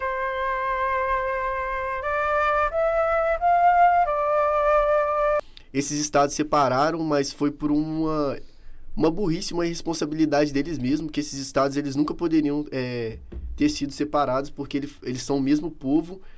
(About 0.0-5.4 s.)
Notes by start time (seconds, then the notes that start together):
0.00 C5
2.02 D5
2.71 E5
3.39 F5
4.05 D5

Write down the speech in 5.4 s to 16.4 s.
esses estados separaram, mas foi por uma, uma burrice, uma irresponsabilidade deles mesmos, que esses estados eles nunca poderiam é, ter sido separados, porque ele, eles são o mesmo povo